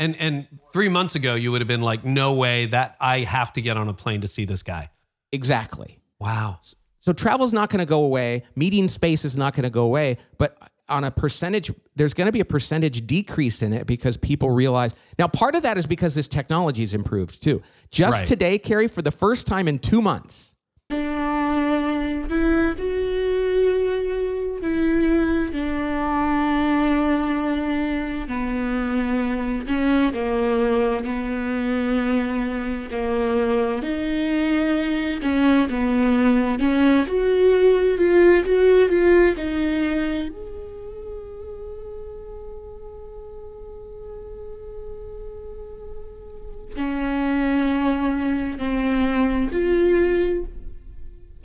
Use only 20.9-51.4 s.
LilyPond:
\new Staff \with { instrumentName = "viola" } { \time 4/4 \tempo 4 = 65 d'4. e'8 fis'2 | e'4 d'2. | b4. cis'8 ais4 b4~ | b4 ais4 dis'4. cis'8 |
b4 cis'8 fis'4 f'8 fis'8 f'8 | dis'4 gis'2.~ | gis'1 | cis'2 c'4 f'4 | }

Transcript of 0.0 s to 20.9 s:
And and three months ago, you would have been like, "No way! That I have to get on a plane to see this guy." Exactly. Wow. So travel's not going to go away. Meeting space is not going to go away, but on a percentage, there's going to be a percentage decrease in it because people realize. Now, part of that is because this technology has improved too. Just Right. today, Carey, for the first time in two months,